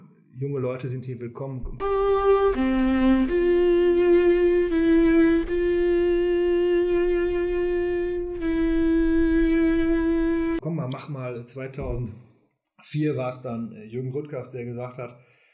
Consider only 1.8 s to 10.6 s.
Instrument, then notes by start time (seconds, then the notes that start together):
viola
1.80 G4
2.54 C4
3.28 F4
4.70 E4
5.48 F4
8.40 E4